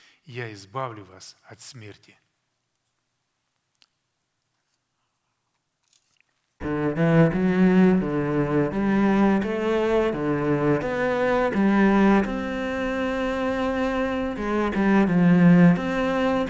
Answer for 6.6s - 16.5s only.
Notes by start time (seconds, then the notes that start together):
6.63 D3
6.96 E3
7.33 F#3
8.01 D3
8.71 G3
9.42 A3
10.13 D3
10.81 B3
11.53 G3
12.24 C4
14.36 G#3
14.75 G3
15.07 F3
15.76 C4